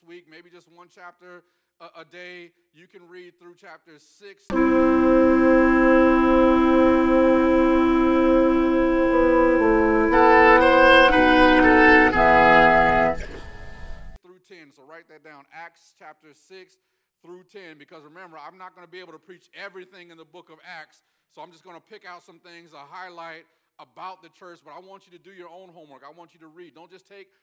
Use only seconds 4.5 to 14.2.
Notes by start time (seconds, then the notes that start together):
4.50 C4 E4 C5 G5
9.10 B3
9.58 A3
10.08 B3 A4 F#5
10.60 C5
11.09 B2 D#4 B4
11.63 A4
12.11 E3 B3 G#4 E5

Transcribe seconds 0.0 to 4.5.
week, maybe just one chapter a, a day. You can read through chapters 6